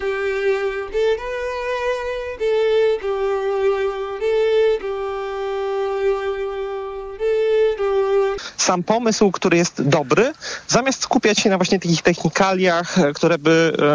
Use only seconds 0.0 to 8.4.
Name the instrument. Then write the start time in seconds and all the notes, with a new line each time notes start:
violin
0.00 G4
0.92 A4
1.17 B4
2.39 A4
3.01 G4
4.20 A4
4.81 G4
7.18 A4
7.78 G4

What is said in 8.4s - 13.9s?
sam pomysł, który jest dobry, zamiast skupiać się na właśnie takich technikaliach, e, które by